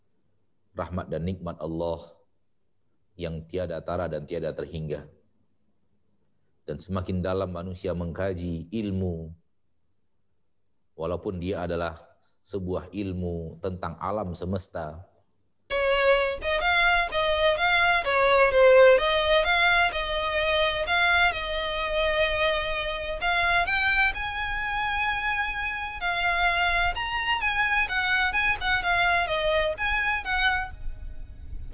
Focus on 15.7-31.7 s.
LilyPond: \new Staff \with { instrumentName = "violin" } { \time 4/4 \tempo 4 = 128 cis''4. dis''8 f''4 dis''4 | f''4 cis''4 c''4 dis''4 | f''4 dis''2 f''4 | dis''1 |
f''4 g''4 gis''2~ | gis''2 f''2 | ais''4 gis''4 fis''4 gis''8 fis''8 | f''4 dis''4 gis''4 fis''4 | }